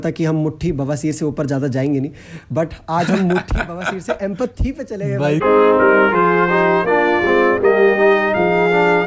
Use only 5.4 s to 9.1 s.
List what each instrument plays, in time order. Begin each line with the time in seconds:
5.40 tuba G#3, trombone C4, horn D#4, trumpet G#4
5.78 tuba G3, trumpet A#4
6.10 tuba F3, trombone F4, horn G#4, trumpet C5
6.48 trombone D#4, horn G4
6.83 tuba A#3, trombone D4, horn F4, trumpet D5
7.22 tuba G#3, trombone C4
7.59 tuba G3, trombone A#3, horn G4, trumpet D#5
7.96 trombone D#4
8.34 tuba F3, horn G#4, trumpet F5
8.70 trombone D4